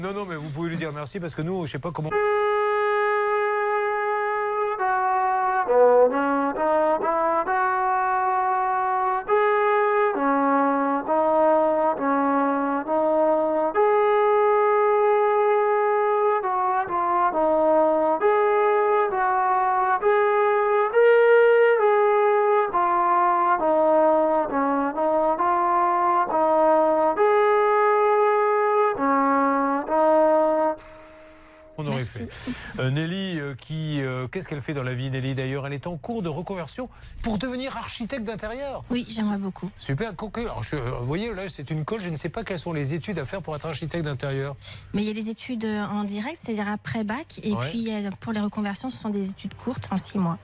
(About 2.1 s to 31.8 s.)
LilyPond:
\new Staff \with { instrumentName = "trombone" } { \time 4/4 \tempo 4 = 67 gis'2. fis'4 | b8 cis'8 dis'8 e'8 fis'2 | gis'4 cis'4 dis'4 cis'4 | dis'4 gis'2. |
fis'8 f'8 dis'4 gis'4 fis'4 | gis'4 ais'4 gis'4 f'4 | dis'4 cis'8 dis'8 f'4 dis'4 | gis'2 cis'4 dis'4 | }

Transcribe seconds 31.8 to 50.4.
on aurait Merci. fait. Euh, Nelly, euh, qui, euh, qu'est-ce qu'elle fait dans la vie, Nelly? D'ailleurs, elle est en cours de reconversion pour devenir architecte d'intérieur. Oui, j'aimerais beaucoup. Super, cocu. Alors, je- euh, vous voyez, là, c'est une colle. Je ne sais pas quelles sont les études à faire pour être architecte d'intérieur. Mais il y a des études euh, en direct, c'est-à-dire après bac, et Ouais. puis a- pour les reconversions, ce sont des études courtes en six mois.